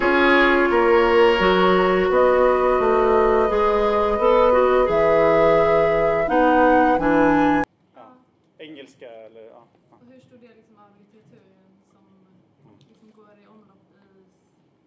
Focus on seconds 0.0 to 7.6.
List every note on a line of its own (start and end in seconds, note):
0.00 0.69 C#4
0.00 1.38 F4
0.00 0.69 G#4
0.00 2.08 C#5
0.70 1.39 A#3
0.70 2.09 A#4
1.39 2.09 F#3
1.39 3.48 F#4
2.09 2.79 B3
2.09 7.64 B4
2.09 4.89 D#5
2.79 3.49 A3
3.48 4.18 G#3
3.48 4.18 G#4
4.18 4.88 B3
4.18 4.52 A4
4.52 4.84 F#4
4.84 6.28 E3
4.84 6.24 G#4
4.84 6.28 E5
6.27 6.98 B3
6.27 6.97 D#4
6.27 6.98 F#5
6.98 7.64 E3
6.98 7.64 D4
6.98 7.64 G#5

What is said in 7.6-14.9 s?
Ja. ja. Engelska eller... Ja. ja. Och hur stor del liksom av litteraturen som mm. liksom går i omlopp i,